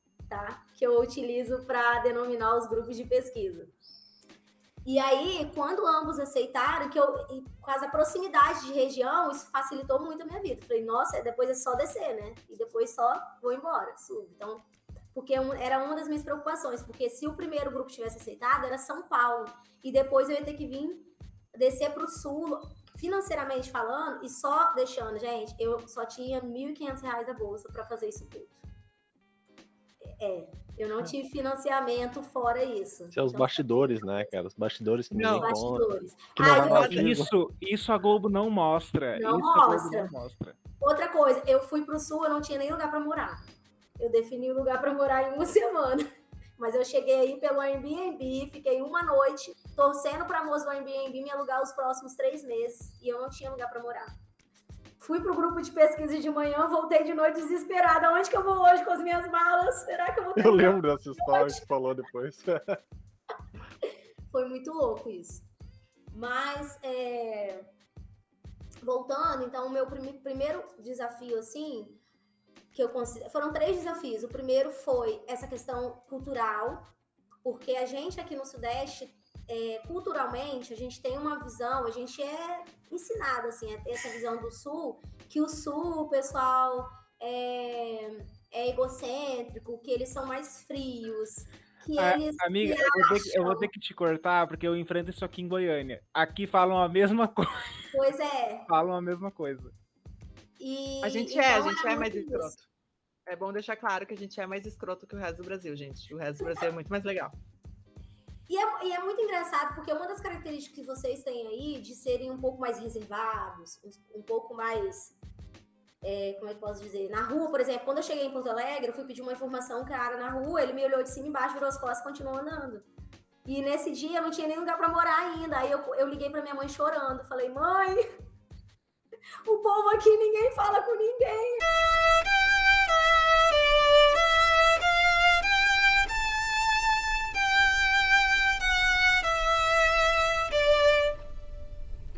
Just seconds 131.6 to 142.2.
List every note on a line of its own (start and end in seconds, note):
131.60 132.24 E5
132.24 132.87 G5
132.87 133.51 E5
133.51 134.15 D5
134.15 134.79 E5
134.81 135.42 F5
135.42 136.06 G5
136.08 137.33 A5
137.33 138.60 G5
138.60 139.23 F#5
139.23 140.50 E5
140.51 141.15 D5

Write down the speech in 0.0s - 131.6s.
tá? Que eu utilizo para denominar os grupos de pesquisa. E aí, quando ambos aceitaram, que eu, com a proximidade de região, isso facilitou muito a minha vida. Falei, nossa, depois é só descer, né? E depois só vou embora, subo. Então, porque era uma das minhas preocupações, porque se o primeiro grupo tivesse aceitado, era São Paulo. E depois eu ia ter que vir descer para o sul, financeiramente falando, e só deixando, gente, eu só tinha R$ 1.500 da bolsa para fazer isso tudo. É, eu não tive financiamento fora isso. Isso é os então, bastidores, né, cara? Os bastidores que não, bastidores. Que não ah, isso, isso a Globo não mostra. Não isso mostra. não mostra. Outra coisa, eu fui pro sul, eu não tinha nem lugar para morar. Eu defini o lugar para morar em uma semana. Mas eu cheguei aí pelo Airbnb, fiquei uma noite torcendo para a moça do Airbnb me alugar os próximos três meses e eu não tinha lugar para morar. Fui pro grupo de pesquisa de manhã, voltei de noite desesperada. Onde que eu vou hoje com as minhas malas? Será que eu vou ter Eu lembro dessa história que falou depois. Foi muito louco isso. Mas, é... voltando, então, o meu prim primeiro desafio, assim, que eu considero... Foram três desafios. O primeiro foi essa questão cultural, porque a gente aqui no Sudeste é, culturalmente, a gente tem uma visão, a gente é ensinado assim, a ter essa visão do Sul, que o Sul, o pessoal é, é egocêntrico, que eles são mais frios, que ah, eles. Amiga, eu vou, que, eu vou, ter que, te cortar, porque eu enfrento isso aqui em Goiânia. Aqui falam a mesma coisa. Pois é. falam a mesma coisa. E, a gente é, então, a gente é mais escroto. É bom deixar claro que a gente é mais escroto que o resto do Brasil, gente. O resto do Brasil é muito mais legal. E é, e é, muito engraçado, porque uma das características que vocês têm aí de serem um pouco mais reservados, um, um pouco mais. É, como é que posso dizer? Na rua, por exemplo, quando eu cheguei em Porto Alegre, eu fui pedir uma informação, cara, na rua, ele me olhou de cima e embaixo, virou as costas e continuou andando. E nesse dia eu não tinha nem lugar para morar ainda. Aí eu, eu liguei para minha mãe chorando. Falei, mãe, o povo aqui ninguém fala com ninguém.